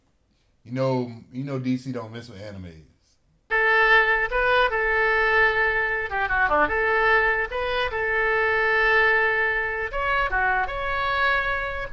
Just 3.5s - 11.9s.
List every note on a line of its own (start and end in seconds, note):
3.50 4.29 A4
4.30 4.70 B4
4.70 6.10 A4
6.10 6.29 G4
6.29 6.48 F#4
6.48 6.68 D4
6.68 7.48 A4
7.51 7.91 B4
7.91 9.91 A4
9.91 10.30 C#5
10.30 10.67 F#4
10.67 11.87 C#5